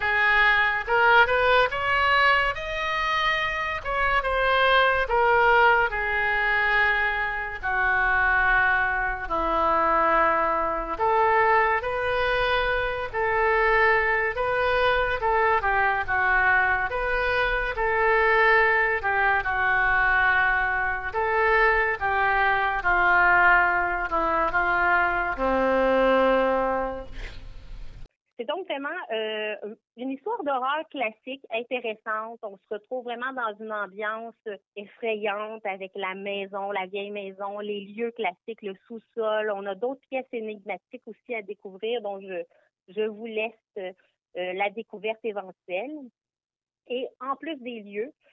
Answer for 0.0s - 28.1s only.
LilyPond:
\new Staff \with { instrumentName = "oboe" } { \time 4/4 \tempo 4 = 71 gis'4 ais'8 b'8 cis''4 dis''4~ | dis''8 cis''8 c''4 ais'4 gis'4~ | gis'4 fis'2 e'4~ | e'4 a'4 b'4. a'8~ |
a'4 b'4 a'8 g'8 fis'4 | b'4 a'4. g'8 fis'4~ | fis'4 a'4 g'4 f'4~ | f'8 e'8 f'4 c'2 | }